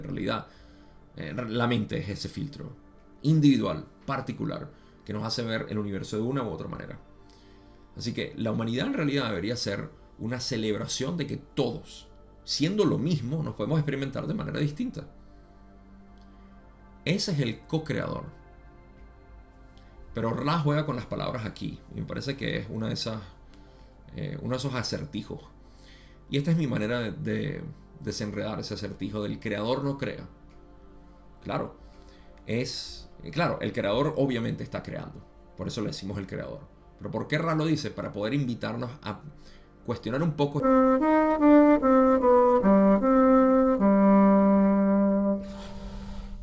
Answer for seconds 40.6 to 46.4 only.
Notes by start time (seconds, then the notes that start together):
40.60 C4
40.99 D#4
41.39 D4
41.81 C4
42.20 B3
42.61 G3
42.99 C4
43.78 G3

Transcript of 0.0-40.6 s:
realidad. Eh, la mente es ese filtro individual, particular, que nos hace ver el universo de una u otra manera. Así que la humanidad en realidad debería ser una celebración de que todos, siendo lo mismo, nos podemos experimentar de manera distinta. Ese es el co-creador. Pero Ra juega con las palabras aquí. Me parece que es una de esas, eh, uno de esos acertijos. Y esta es mi manera de, de desenredar ese acertijo del creador no crea. Claro, es. Claro, el creador obviamente está creando. Por eso le decimos el creador. Pero ¿por qué Ra lo dice? Para poder invitarnos a cuestionar un poco